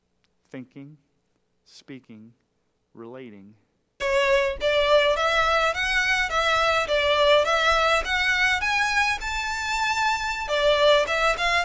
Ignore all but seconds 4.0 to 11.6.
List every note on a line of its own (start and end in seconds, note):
4.00 4.57 C#5
4.61 5.16 D5
5.16 5.74 E5
5.74 6.29 F#5
6.29 6.87 E5
6.87 7.45 D5
7.45 8.02 E5
8.04 8.60 F#5
8.60 9.18 G#5
9.21 10.48 A5
10.48 11.05 D5
11.07 11.36 E5
11.37 11.65 F5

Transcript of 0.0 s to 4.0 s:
thinking, speaking, relating,